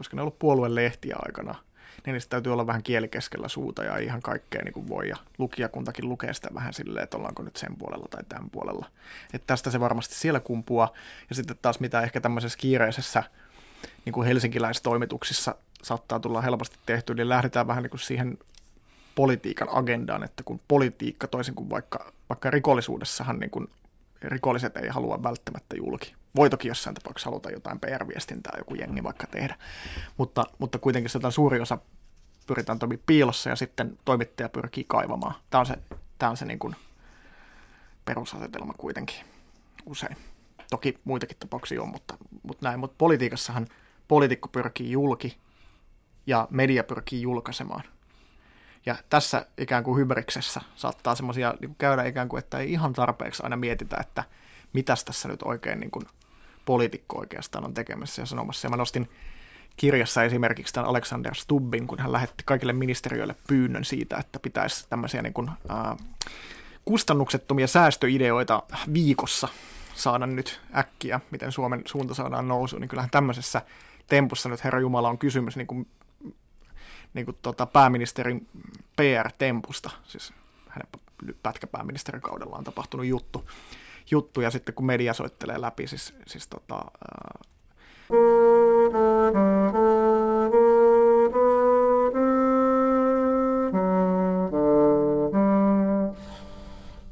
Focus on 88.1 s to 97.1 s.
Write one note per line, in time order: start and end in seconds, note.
88.10 88.90 A#3
88.91 89.31 A3
89.33 89.72 G3
89.72 90.50 A3
90.50 91.30 A#3
91.31 92.11 B3
92.12 93.72 C4
93.72 94.50 F#3
94.50 95.30 D3
95.31 96.11 G3